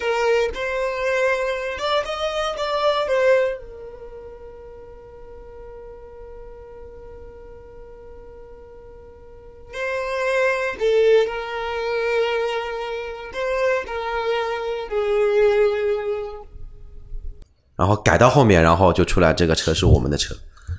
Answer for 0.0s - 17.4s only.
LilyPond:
\new Staff \with { instrumentName = "violin" } { \time 4/4 \tempo 4 = 117 ais'4 c''2~ c''8 d''8 | dis''4 d''4 c''4 ais'4~ | ais'1~ | ais'1~ |
ais'2. c''4~ | c''4 a'4 ais'2~ | ais'2 c''4 ais'4~ | ais'4 gis'2. | }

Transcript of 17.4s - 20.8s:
然后改到后面，然后就出来这个车是我们的车。